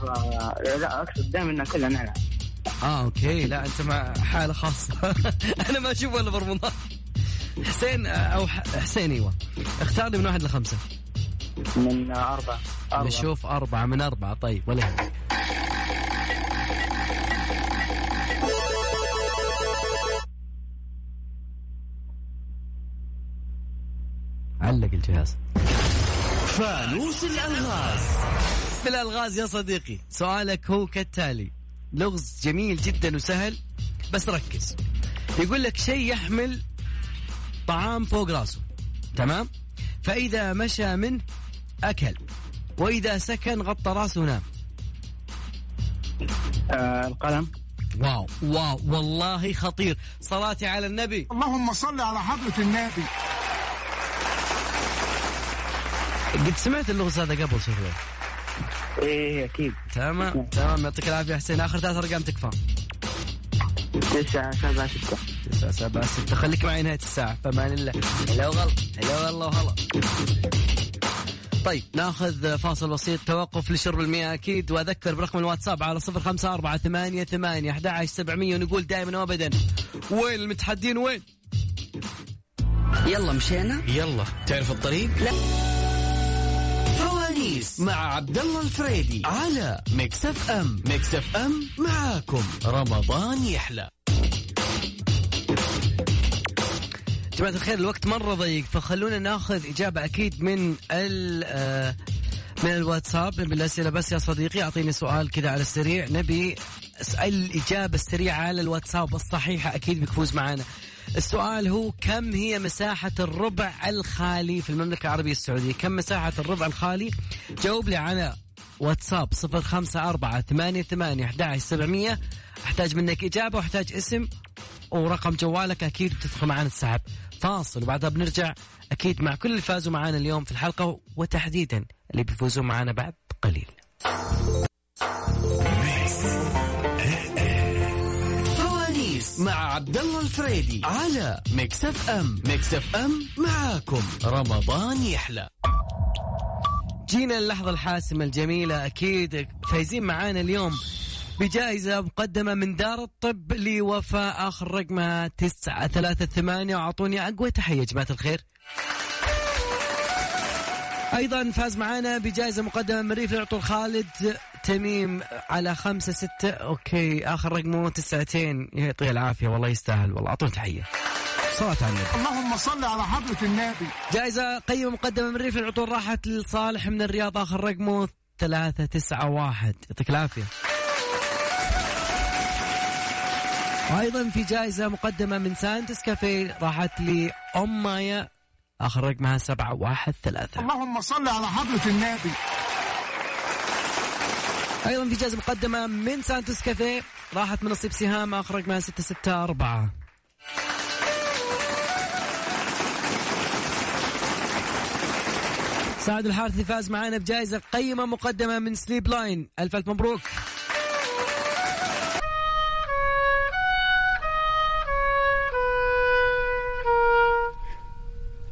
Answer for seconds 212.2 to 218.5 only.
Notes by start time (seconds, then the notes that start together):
212.20 D#5
212.86 C#5
213.51 F#5
214.21 D#5
214.85 C#5
215.52 B4
216.84 A#4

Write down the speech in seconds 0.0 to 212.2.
آه، لا أقصد دائما ناكلها نحن آه أوكي لا أنت مع حالة خاصة. أنا ما أشوف ولا برمضان. حسين أو ح- حسين أيوه. اختار لي من واحد لخمسة. من أربعة أربعة. نشوف أربعة من أربعة طيب ولا الجهاز فانوس الألغاز. في الألغاز يا صديقي سؤالك هو كالتالي. لغز جميل جدا وسهل بس ركز. يقول لك شيء يحمل طعام فوق راسه تمام؟ فإذا مشى منه أكل وإذا سكن غطى راسه ونام آه القلم. واو واو والله خطير. صلاتي على النبي. اللهم صل على حضرة النبي. قد سمعت اللغز هذا قبل شكله إيه أكيد. تمام تمام. يعطيك العافية حسين. آخر ثلاث أرقام تكفى. تسعة سبعة ستة. تسعة سبعة ستة. خليك معي نهاية الساعة. فمان الله. هلا وغلا. هلا والله وهلا طيب ناخذ فاصل بسيط. توقف لشرب المياه أكيد. وأذكر برقم الواتساب على صفر خمسة أربعة ثمانية ثمانية أحد عشر سبعمية ونقول دائما وابدا. وين المتحدين؟ وين؟ يلا مشينا. يلا. تعرف الطريق؟ لا. فوانيس مع عبد الله الفريدي على Mix FM. Mix FM معاكم. رمضان يحلى. جماعة الخير الوقت مرة ضيق فخلونا ناخذ إجابة أكيد من ال آه، من الواتساب. نبي الأسئلة بس يا صديقي أعطيني سؤال كذا على السريع. نبي الإجابة السريعة على الواتساب الصحيحة أكيد بيفوز معنا السؤال هو كم هي مساحة الربع الخالي في المملكة العربية السعودية؟ كم مساحة الربع الخالي؟ جاوب لي على واتساب صفر خمسة أربعة ثمانية ثمانية سبعمية. أحتاج منك إجابة وأحتاج اسم ورقم جوالك أكيد بتدخل معنا السحب. فاصل وبعدها بنرجع أكيد مع كل اللي فازوا معنا اليوم في الحلقة وتحديدا اللي بيفوزون معنا بعد قليل. مع عبد الله الفريدي على Mix FM. Mix FM معاكم. رمضان يحلى. جينا اللحظة الحاسمة الجميلة. أكيد فايزين معانا اليوم بجائزة مقدمة من دار الطب لوفاء آخر رقمها تسعة ثلاثة ثمانية. وأعطوني أقوى تحية جماعة الخير. أيضا فاز معانا بجائزة مقدمة من ريف العطور خالد. تميم على خمسة ستة. okay آخر رقمه تسعتين. يعطيه العافية والله يستاهل. والله أعطوه تحية. صلاة على النبي. اللهم صل على حضرة النبي. جائزة قيمة مقدمة من ريف العطور. راحت لصالح من الرياض. آخر رقمه ثلاثة تسعة واحد. يعطيك العافية. وأيضا في جائزة مقدمة من سانتوس كافيه راحت لام مايا آخر رقمها سبعة واحد ثلاثة. اللهم صل على حضرة النبي. أيضا في جائزه مقدمة من سانتوس كافيه. راحت من نصيب سهام آخر رقمها ستة ستة أربعة. سعد الحارثي فاز معنا بجائزة قيمة مقدمة من سليب لاين. ألف ألف مبروك.